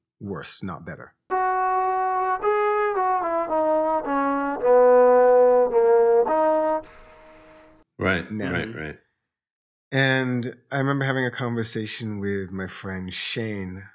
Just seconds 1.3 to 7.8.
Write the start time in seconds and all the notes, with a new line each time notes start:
1.30 F#4
2.42 G#4
2.95 F#4
3.22 E4
3.48 D#4
4.04 C#4
4.60 B3
5.70 A#3
6.27 D#4